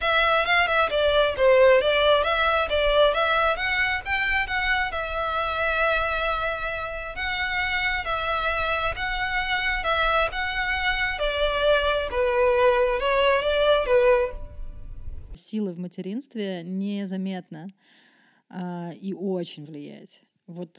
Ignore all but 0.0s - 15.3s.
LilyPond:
\new Staff \with { instrumentName = "violin" } { \time 4/4 \tempo 4 = 134 e''4 f''8 e''8 d''4 c''4 | d''4 e''4 d''4 e''4 | fis''4 g''4 fis''4 e''4~ | e''1 |
fis''2 e''2 | fis''2 e''4 fis''4~ | fis''4 d''2 b'4~ | b'4 cis''4 d''4 b'4 | }